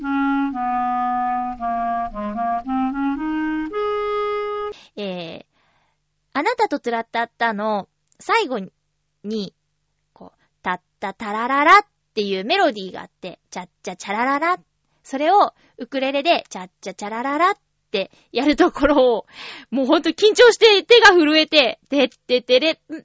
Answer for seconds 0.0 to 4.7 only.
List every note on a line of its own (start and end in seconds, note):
0.00 0.51 C#4
0.51 1.56 B3
1.57 2.10 A#3
2.11 2.34 G#3
2.34 2.60 A#3
2.65 2.91 C4
2.91 3.15 C#4
3.15 3.68 D#4
3.70 4.72 G#4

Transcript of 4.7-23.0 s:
えー、あなたとトゥラッタッタの最後に、こう、タッタタラララっていうメロディーがあって、チャッチャチャラララ。それをウクレレでチャッチャチャラララってやるところを、もうほんと緊張して手が震えて、でっててれ、